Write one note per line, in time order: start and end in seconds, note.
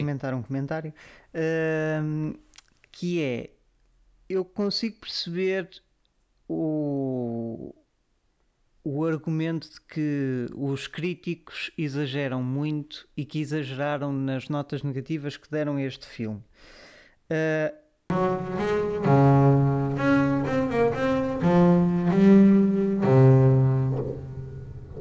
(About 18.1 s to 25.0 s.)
18.10 18.57 F#3
18.58 19.05 G#3
19.05 19.97 C#3
19.97 20.44 C#4
20.46 20.69 C4
20.69 20.93 A#3
20.93 21.41 C4
21.42 22.10 F3
22.10 23.04 G3
23.04 23.98 C3